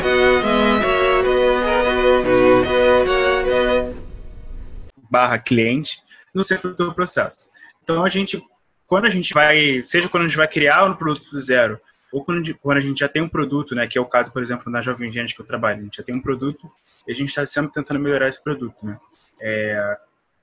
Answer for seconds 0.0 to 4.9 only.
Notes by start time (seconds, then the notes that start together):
0.00 B3 F#4 D#5 F#5
0.41 G#3 B3 E5
0.80 A#3 F#4 C#5
1.22 B3 B4 D#5
1.62 G#4 A#4
1.83 F#4 B4
2.23 B2 D#4 F#4 B4
2.62 B3 F#4 B4 D#5
3.05 A#3 C#5 F#5
3.43 B4 D#5
3.50 B3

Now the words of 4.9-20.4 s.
barra cliente no centro do teu processo. Então, a gente, quando a gente vai, seja quando a gente vai criar um produto do zero, ou quando a, gente, quando a gente já tem um produto, né, que é o caso, por exemplo, na Jovem Gente que eu trabalho, a gente já tem um produto e a gente está sempre tentando melhorar esse produto, né. É,